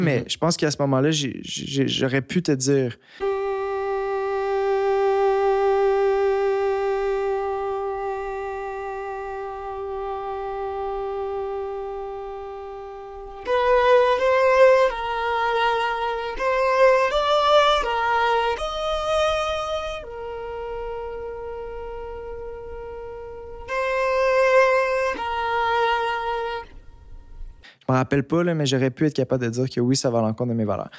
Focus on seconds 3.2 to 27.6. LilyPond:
\new Staff \with { instrumentName = "violin" } { \time 4/4 \tempo 4 = 82 g'1~ | g'1~ | g'1~ | g'2 b'4 c''4 |
ais'2 c''4 d''4 | ais'4 dis''2 ais'4~ | ais'1 | c''2 ais'2 | }